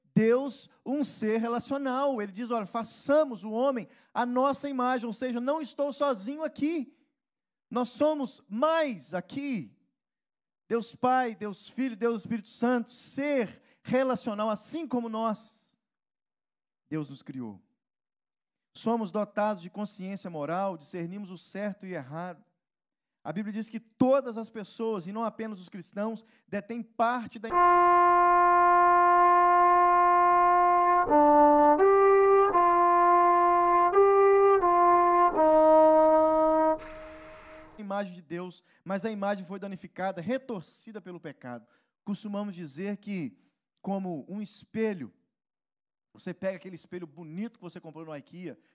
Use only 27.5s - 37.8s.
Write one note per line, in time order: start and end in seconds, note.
27.50 31.07 F4
31.09 31.78 D4
31.78 32.49 G4
32.52 33.92 F4
33.92 34.60 G4
34.60 35.32 F4
35.35 36.78 D#4